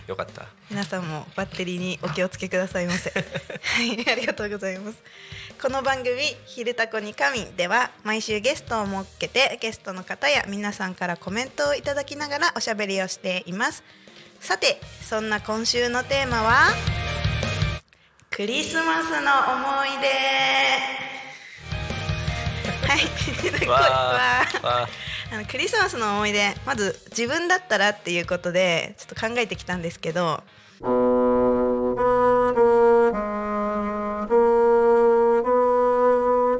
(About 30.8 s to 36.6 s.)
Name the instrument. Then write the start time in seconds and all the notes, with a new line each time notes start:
bassoon
30.83 B2
31.95 B3
32.54 A#3
33.11 G#3
34.28 A#3
35.43 B3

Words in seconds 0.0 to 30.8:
よかった。皆さんもバッテリーにお気をつけくださいませ。はい。ありがとうございます。この番組「昼タコに神」では毎週ゲストを設けてゲストの方や皆さんからコメントをいただきながらおしゃべりをしています。さてそんな今週のテーマはクリスマスの思い出はい。わわあ。のクリスマスの思い出まず自分だったらっていうことでちょっと考えてきたんですけど